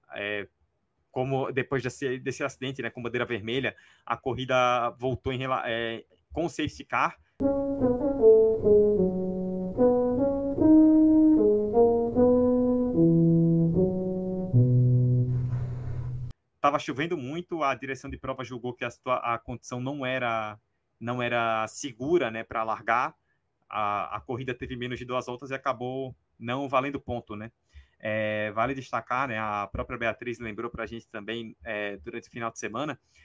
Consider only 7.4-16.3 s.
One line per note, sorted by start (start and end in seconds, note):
7.40 7.79 C#4
7.81 8.00 B3
8.00 8.19 C#4
8.19 8.58 A3
8.63 8.96 G#3
8.96 9.75 F#3
9.77 10.17 B3
10.17 10.57 C#4
10.60 11.37 D#4
11.37 11.73 G#3
11.73 12.12 A#3
12.15 12.93 B3
12.93 13.72 E3
13.74 14.52 F#3
14.52 15.31 B2